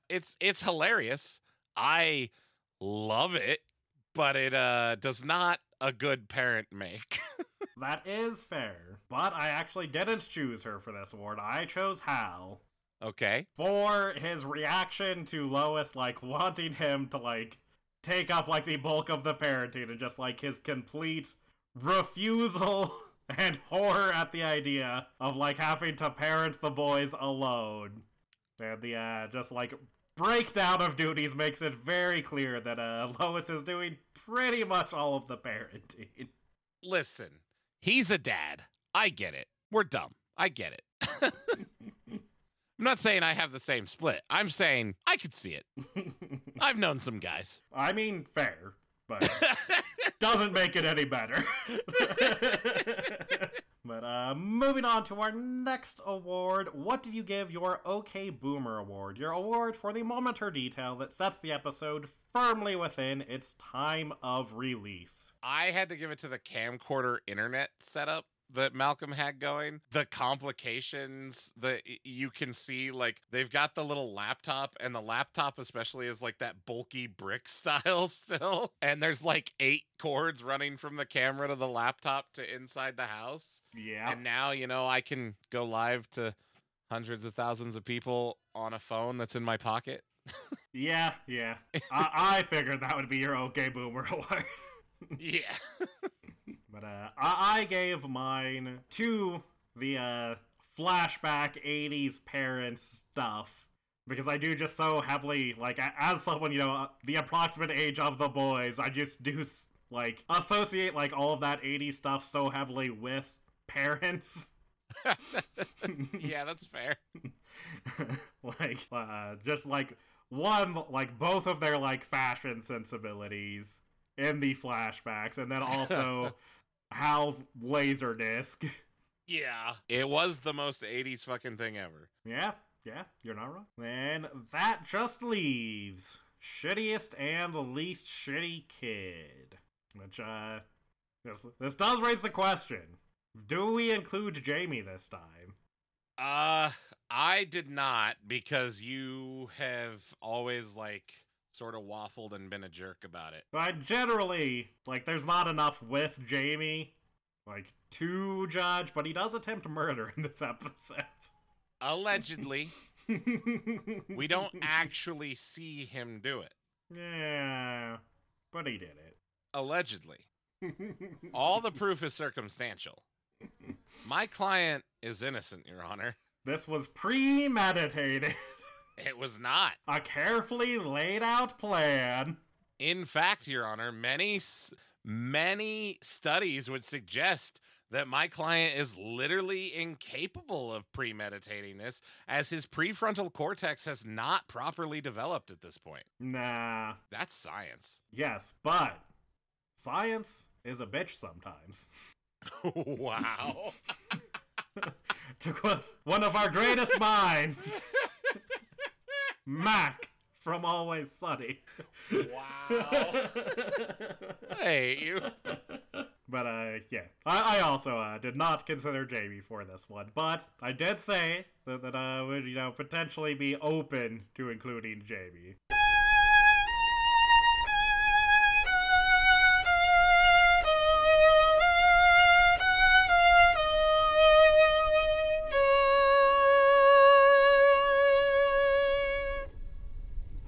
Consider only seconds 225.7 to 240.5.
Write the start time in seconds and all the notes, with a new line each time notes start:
225.70 G#5
226.67 A#5
227.66 G#5
228.66 F#5
229.65 F5
230.64 D#5
231.59 F5
232.59 F#5
233.08 F5
233.55 D#5
235.51 C#5